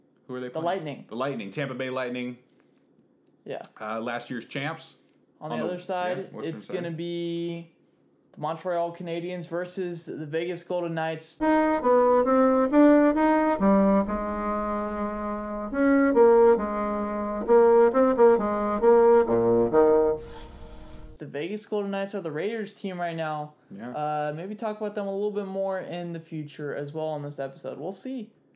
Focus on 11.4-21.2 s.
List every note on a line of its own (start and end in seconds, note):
11.40 11.81 D#4
11.81 12.24 B3
12.24 12.68 C4
12.71 13.14 D4
13.14 13.59 D#4
13.59 14.04 G3
14.07 15.71 G#3
15.71 16.14 C#4
16.14 16.56 A#3
16.56 17.45 G#3
17.46 17.91 A#3
17.93 18.15 C4
18.16 18.38 A#3
18.38 18.80 G#3
18.80 19.25 A#3
19.26 19.71 A#2
19.71 20.15 D#3